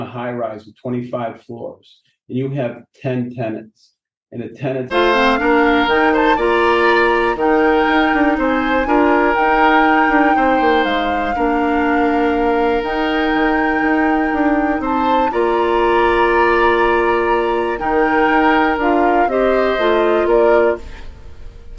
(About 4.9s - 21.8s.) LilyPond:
<<
  \new Staff \with { instrumentName = "flute" } { \time 4/4 \tempo 4 = 121 f''2 g''8 a''8 ais''4~ | ais''4 g''2 gis''4~ | gis''4 g''2. | f''1 |
g''1 | a''4 ais''2.~ | ais''2 g''2 | f''4 dis''2 d''4 | }
  \new Staff \with { instrumentName = "oboe" } { \time 4/4 c''4 ais'4. c''8 d''4~ | d''4 ais'2 c''4 | ais'2. c''4~ | c''4 ais'2.~ |
ais'1 | c''4 d''2.~ | d''2 ais'2~ | ais'4 c''2 ais'4 | }
  \new Staff \with { instrumentName = "clarinet" } { \time 4/4 f'8 c'8 d'4 dis'4 f'4~ | f'4 dis'2. | f'4 dis'2.~ | dis'4 d'2. |
dis'1~ | dis'4 f'2.~ | f'2 dis'2 | f'4 g'4 f'2 | }
  \new Staff \with { instrumentName = "bassoon" } { \time 4/4 a4 ais4 dis4 ais4~ | ais4 dis4 dis'8 d'8 c'4 | d'4 dis'4. d'8 c'8 ais8 | gis4 ais2. |
dis'4 dis4 dis'4 d'4 | c'4 ais2.~ | ais2 dis4 dis'4 | d'4 c'4 a4 ais4 | }
>>